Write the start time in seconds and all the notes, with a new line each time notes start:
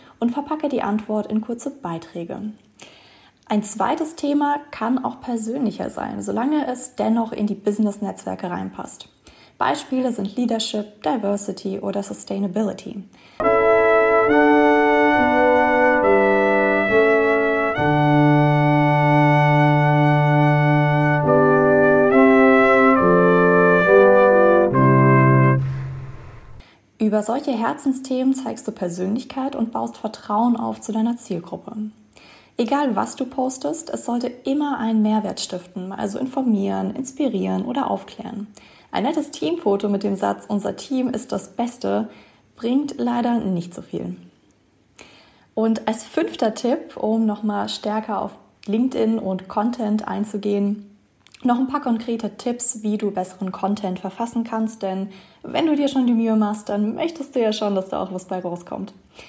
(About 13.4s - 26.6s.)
13.40 C#4 E4 A4 E5
14.26 D4 F#5
15.15 B3 B4
16.02 G3 E5
16.87 A3 C#4 A4
17.74 D3 D4 F#5
21.22 B3 G4 D5
22.10 C4 E5
22.95 F3 A4 D5
23.83 G3 B3 G4
24.30 F4
24.71 C3 G3 E4 C5